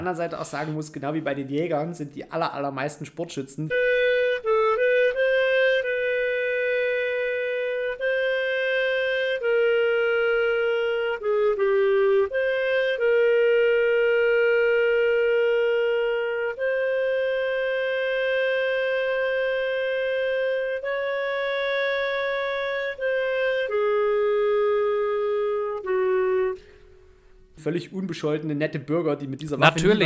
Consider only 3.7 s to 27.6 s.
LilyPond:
\new Staff \with { instrumentName = "clarinet" } { \time 4/4 \tempo 4 = 84 b'4 a'8 b'8 c''4 b'4~ | b'2 c''2 | ais'2~ ais'8 gis'8 g'4 | c''4 ais'2.~ |
ais'2 c''2~ | c''1 | cis''2. c''4 | gis'2. fis'4 | }